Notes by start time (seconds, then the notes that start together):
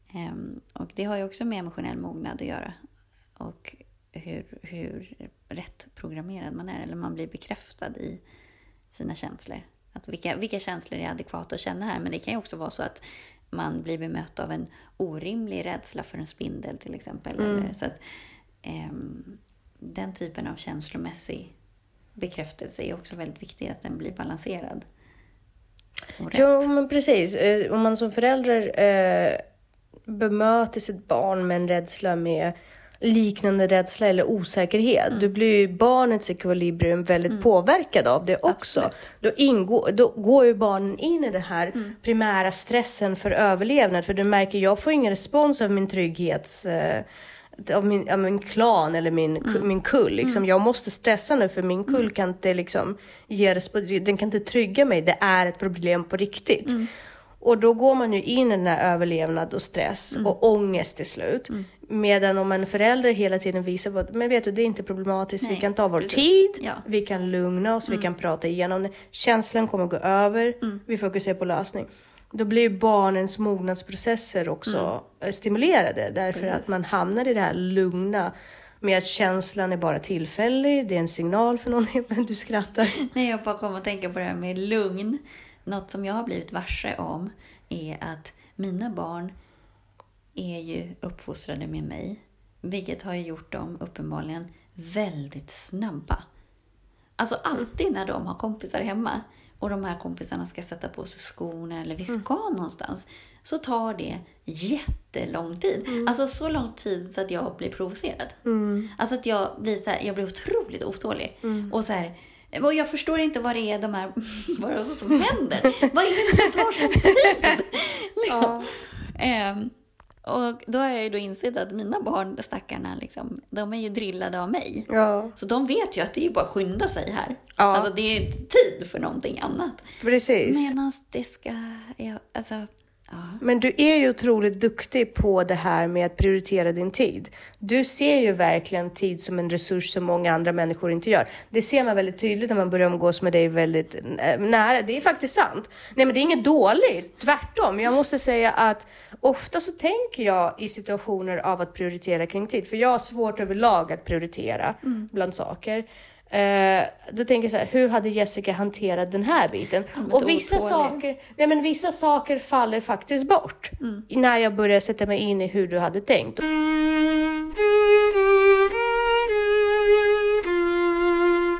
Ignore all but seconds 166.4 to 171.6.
166.40 D#4
167.56 G#4
168.13 G4
168.71 A#4
169.28 G#4
170.44 F4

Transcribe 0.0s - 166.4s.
Ehm, och det har ju också med emotionell mognad att göra. Och hur, hur rätt programmerad man är, eller man blir bekräftad i sina känslor. Att vilka, vilka känslor är adekvata att känna här? Men det kan ju också vara så att man blir bemött av en orimlig rädsla för en spindel till exempel. Eller, så att, ehm, den typen av känslomässig bekräftelse är också väldigt viktig, att den blir balanserad. Jo, men precis. Eh, Om man som förälder eh, bemöter sitt barn med en rädsla med liknande rädsla eller osäkerhet, då blir ju barnets ekvilibrium väldigt påverkad av det också. Då, ingår, då går ju barnen in i den här primära stressen för överlevnad, för du märker, jag får ingen respons av min trygghets... Eh, av min, av min klan eller min, ku- min kull. Liksom. Jag måste stressa nu för min kull kan inte liksom ge den kan inte trygga mig. Det är ett problem på riktigt. Och då går man ju in i den här överlevnad och stress och ångest till slut. Medan om en förälder hela tiden visar på att men vet du, det är inte problematiskt, vi Nej, kan ta vår precis. tid, Ja. vi kan lugna oss, vi kan prata igenom det. Känslan kommer gå över, vi fokuserar på lösning. Då blir barnens mognadsprocesser också eh, stimulerade därför Precis. att man hamnar i det här lugna med att känslan är bara tillfällig, det är en signal för någon, men du skrattar. Nej, jag bara kom att tänka på det här med lugn. Något som jag har blivit varse om är att mina barn är ju uppfostrade med mig. Vilket har gjort dem uppenbarligen väldigt snabba. Alltså alltid när de har kompisar hemma och de här kompisarna ska sätta på sig skorna eller vi ska någonstans så tar det jättelång tid. Alltså så lång tid så att jag blir provocerad. Alltså att jag blir, så här, jag blir otroligt otålig. Och så här, och jag förstår inte vad det är de här, vad är som händer. vad är det som tar så tid? liksom. Ehm, och då har jag ju då insett att mina barn, stackarna, liksom, de är ju drillade av mig. Ja, Så de vet ju att det är bara att skynda sig här. Ja. Alltså det är inte tid för någonting annat. precis. Medan det ska... Ja, alltså. Men du är ju otroligt duktig på det här med att prioritera din tid. Du ser ju verkligen tid som en resurs som många andra människor inte gör. Det ser man väldigt tydligt när man börjar umgås med dig väldigt nära. Det är faktiskt sant. Nej, men det är inget dåligt. Tvärtom. Jag måste säga att ofta så tänker jag i situationer av att prioritera kring tid, för jag har svårt överlag att prioritera bland saker. Eh, då tänker jag så här, hur hade Jessica hanterat den här biten? Och vissa saker, nej men vissa saker faller faktiskt bort när jag börjar sätta mig in i hur du hade tänkt.